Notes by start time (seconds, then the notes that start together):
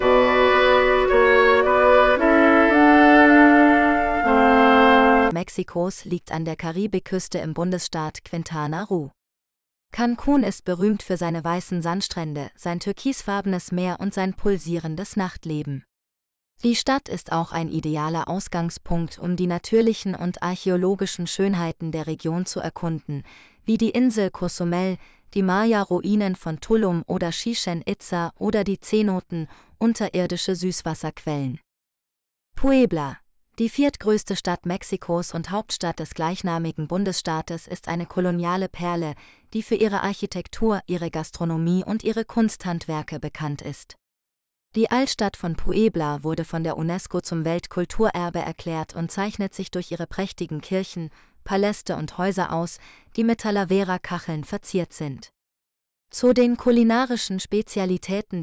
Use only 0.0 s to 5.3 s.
0.00 B2 F#4 B4 D5
0.52 B3
1.08 A#3 C#5
1.62 B3 B4 D5
2.16 C#4 E4 A4 E5
2.68 D4 F#5
3.28 F5
4.23 A3 C4 C5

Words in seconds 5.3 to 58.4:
Mexikos, liegt an der Karibikküste im Bundesstaat Quintana Roo. Cancun ist berühmt für seine weißen Sandstrände, sein türkisfarbenes Meer und sein pulsierendes Nachtleben. Die Stadt ist auch ein idealer Ausgangspunkt, um die natürlichen und archäologischen Schönheiten der Region zu erkunden, wie die Insel Cozumel, die Maya-Ruinen von Tulum oder Chichen Itza oder die Zenoten, unterirdische Süßwasserquellen. Puebla, die viertgrößte Stadt Mexikos und Hauptstadt des gleichnamigen Bundesstaates, ist eine koloniale Perle, die für ihre Architektur, ihre Gastronomie und ihre Kunsthandwerke bekannt ist. Die Altstadt von Puebla wurde von der UNESCO zum Weltkulturerbe erklärt und zeichnet sich durch ihre prächtigen Kirchen, Paläste und Häuser aus, die mit Talavera-Kacheln verziert sind. Zu den kulinarischen Spezialitäten